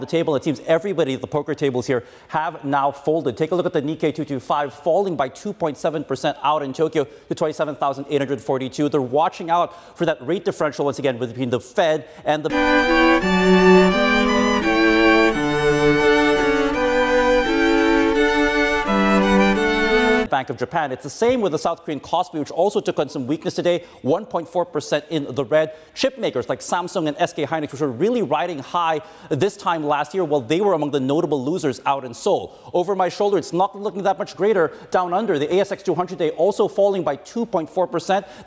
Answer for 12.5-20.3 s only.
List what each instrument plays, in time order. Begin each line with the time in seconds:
12.50 cello B3, viola D4, violin B4 G5
12.87 viola E4, violin C#5
13.20 cello F#3, viola F#4, violin D5 A5
13.90 cello G#3, viola B3, violin G5
14.28 violin B5
14.61 cello A3, viola E4, violin C#5 G5
15.31 cello D3, viola D4, violin A4 F#5
16.00 cello D4
16.41 cello C#4
16.73 cello B3, violin B4 G5
17.44 cello C#4, viola E4, violin A4
18.14 viola D4, cello D4, violin F#5
18.86 cello G3, violin B4 E5
19.22 violin F#5
19.38 violin G5
19.55 cello A3, violin A4 F#5
19.90 viola B3